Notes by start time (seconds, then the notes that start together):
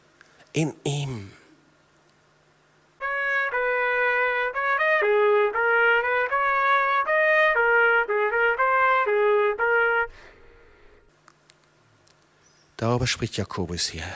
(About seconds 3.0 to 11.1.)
3.00 C#5
3.52 B4
4.54 C#5
4.78 D#5
5.01 G#4
5.53 A#4
6.02 B4
6.30 C#5
7.06 D#5
7.55 A#4
8.08 G#4
8.31 A#4
8.58 C5
9.06 G#4
9.58 A#4